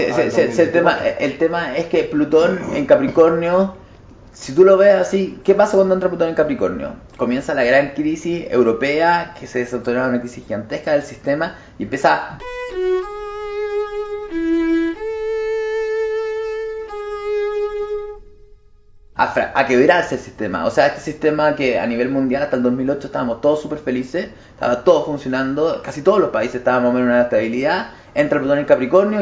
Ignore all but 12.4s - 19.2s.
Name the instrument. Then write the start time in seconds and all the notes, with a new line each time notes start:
viola
12.40 B4
12.71 F#4
13.02 G#4
14.31 E4
14.96 A4
16.88 G#4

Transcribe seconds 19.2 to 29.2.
a, a quebrarse el sistema. O sea, este sistema que a nivel mundial hasta el 2008 estábamos todos súper felices, estaba todo funcionando, casi todos los países estábamos en una estabilidad, entra Plutón en Capricornio